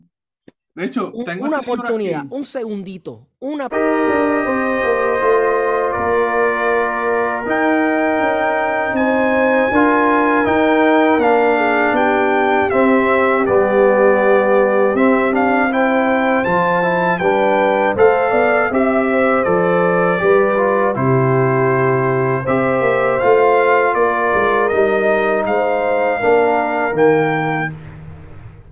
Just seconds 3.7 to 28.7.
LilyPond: <<
  \new Staff \with { instrumentName = "trumpet" } { \time 4/4 \tempo 4 = 80 dis''2. d''4~ | d''4 g''2 gis''4~ | gis''4 g''4 f''4 g''4 | e''4 d''2 e''8 f''8 |
g''4 a''4 g''4 f''4 | e''4 d''2 c''4~ | c''4 e''4 f''4 d''4 | dis''4 f''2 g''4 | }
  \new Staff \with { instrumentName = "horn" } { \time 4/4 ais'4 c''2 ais'4~ | ais'2. c''4 | ais'2~ ais'8 gis'8 g'4~ | g'1 |
c''2 b'4 c''8 d''8 | e''8 c''4. b'4 g'4~ | g'4 c''2 ais'4~ | ais'4 c''4 ais'2 | }
  \new Staff \with { instrumentName = "trombone" } { \time 4/4 g'2 f'2~ | f'4 dis'2. | f'4 dis'4 d'2 | c'4 b2 c'8 d'8 |
e'4 f'8 e'8 d'4 a'4 | g'4 a'4 g'8 f'8 e'4~ | e'4 g'4 f'2 | dis'2 d'4 ais4 | }
  \new Staff \with { instrumentName = "tuba" } { \time 4/4 dis'8 d'8 c'8 ais8 a4 ais4~ | ais4 dis'4 cis'4 c'4 | d'4 dis'4 ais4 b4 | c'4 g2 c'4~ |
c'4 f4 g4 a8 b8 | c'4 f4 g4 c4~ | c4 c'8 ais8 a4 ais8 gis8 | g4 gis4 ais4 dis4 | }
>>